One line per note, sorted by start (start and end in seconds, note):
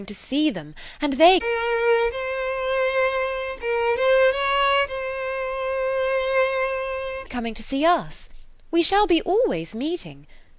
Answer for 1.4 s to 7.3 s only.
1.40 2.11 A#4
2.11 3.57 C5
3.61 3.96 A#4
3.96 4.32 C5
4.32 4.87 C#5
4.87 7.25 C5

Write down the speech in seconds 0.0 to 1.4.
to see them, and they